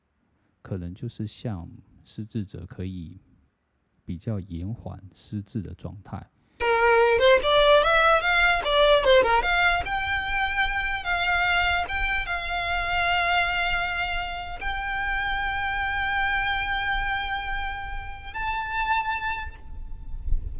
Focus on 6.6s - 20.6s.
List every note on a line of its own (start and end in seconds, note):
6.60 7.19 A#4
7.19 7.39 C5
7.42 7.83 D5
7.83 8.21 E5
8.21 8.61 F5
8.64 9.04 D5
9.04 9.22 C5
9.22 9.42 A#4
9.42 9.83 F5
9.85 11.03 G5
11.03 11.84 F5
11.88 12.26 G5
12.26 14.59 F5
14.60 18.33 G5
18.33 19.55 A5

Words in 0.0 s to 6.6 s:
可能就是像失智者可以比较延缓失智的状态，